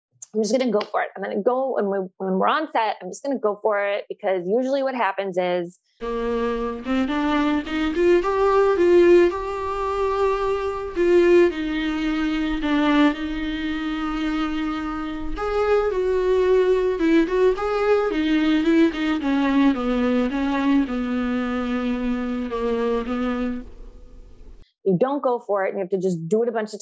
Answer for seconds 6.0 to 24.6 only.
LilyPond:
\new Staff \with { instrumentName = "viola" } { \time 4/4 \tempo 4 = 109 ais4. c'8 d'4 dis'8 f'8 | g'4 f'4 g'2~ | g'4 f'4 dis'2 | d'4 dis'2.~ |
dis'4 gis'4 fis'2 | e'8 fis'8 gis'4 dis'4 e'8 dis'8 | cis'4 b4 cis'4 b4~ | b2 ais4 b4 | }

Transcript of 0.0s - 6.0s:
I'm just going to go for it. I'm going to go and when we're on set, I'm just going to go for it because usually what happens is